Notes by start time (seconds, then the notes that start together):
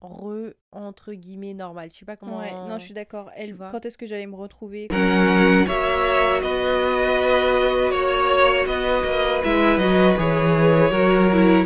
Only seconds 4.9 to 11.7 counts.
4.90 F#3 C#4 A#4 F#5
5.66 A#3 F#4 C#5 E5
6.41 B3 B4 D#5
7.90 A#3 C#5
8.66 B3 B4 D#5
9.04 A#3
9.43 G#3 E4 E5
9.77 F#3 F#4 D#5
10.18 E3 G#4 C#5
10.90 F#3 F#4 A#4
11.32 E4